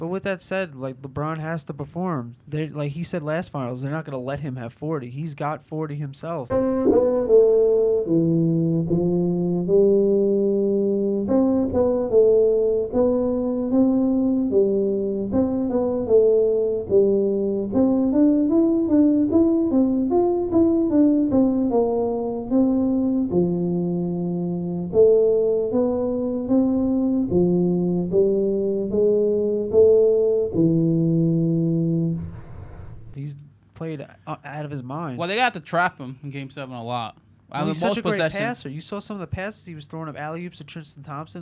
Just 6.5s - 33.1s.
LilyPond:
\new Staff \with { instrumentName = "tuba" } { \time 4/4 \tempo 4 = 75 c'8 b8 a4 e4 f4 | g2 c'8 b8 a4 | b4 c'4 g4 c'8 b8 | a4 g4 c'8 d'8 e'8 d'8 |
e'8 c'8 f'8 e'8 d'8 c'8 ais4 | c'4 f2 a4 | b4 c'4 f4 g4 | gis4 a4 e2 | }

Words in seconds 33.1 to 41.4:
He's played uh, out of his mind. Well, they got to trap him in Game Seven a lot. I Well, mean, he's such a great possessions. passer. You saw some of the passes he was throwing up alley oops to Tristan Thompson